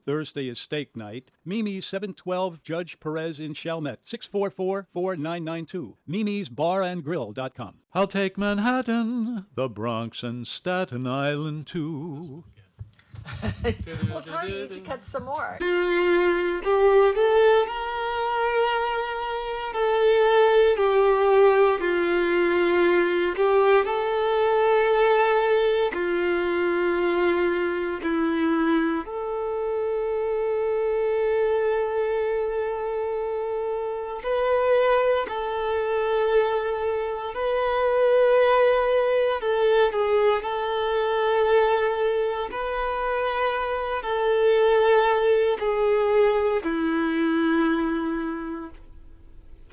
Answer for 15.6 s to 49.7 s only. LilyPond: \new Staff \with { instrumentName = "violin" } { \time 4/4 \tempo 4 = 58 f'4 g'8 a'8 ais'2 | a'4 g'4 f'4. g'8 | a'2 f'2 | e'4 a'2.~ |
a'2 b'4 a'4~ | a'4 b'2 a'8 gis'8 | a'2 b'4. a'8~ | a'4 gis'4 e'2 | }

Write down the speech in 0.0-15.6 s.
Thursday is steak night. Mimi's 712 Judge Perez in Chalmette. 644-4992. Mimi'sBarandGrill.com. I'll take Manhattan, the Bronx, and Staten Island too. Well, Tom, you need to cut some more.